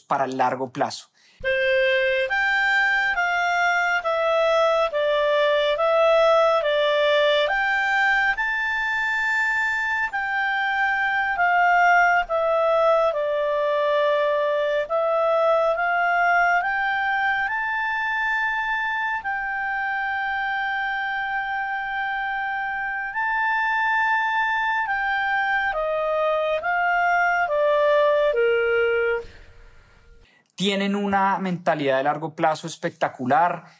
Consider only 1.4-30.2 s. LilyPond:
\new Staff \with { instrumentName = "clarinet" } { \time 4/4 \tempo 4 = 69 c''4 g''4 f''4 e''4 | d''4 e''4 d''4 g''4 | a''2 g''4. f''8~ | f''8 e''4 d''2 e''8~ |
e''8 f''4 g''4 a''4.~ | a''8 g''2.~ g''8~ | g''4 a''2 g''4 | dis''4 f''4 d''4 ais'4 | }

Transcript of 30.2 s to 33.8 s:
Tienen una mentalidad de largo plazo espectacular,